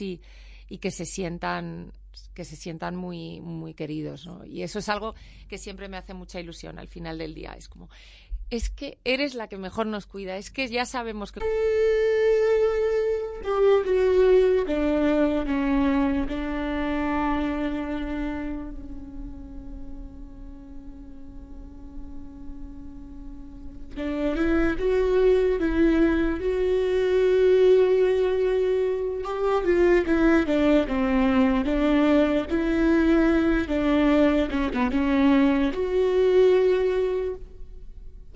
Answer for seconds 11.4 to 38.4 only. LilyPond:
\new Staff \with { instrumentName = "viola" } { \time 4/4 \tempo 4 = 74 a'2~ a'8 g'8 fis'4 | d'4 cis'4 d'2~ | d'4 cis'2.~ | cis'2.~ cis'8 d'8 |
e'8 fis'4 e'4 fis'4.~ | fis'2 g'8 f'8 e'8 d'8 | c'4 d'4 e'4. d'8~ | d'8 cis'16 b16 cis'4 fis'2 | }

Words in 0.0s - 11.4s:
y, y que se sientan que se sientan muy muy queridos ¿no? y eso es algo que siempre me hace mucha ilusión al final del día. Es como es que eres la que mejor nos cuida. Es que ya sabemos que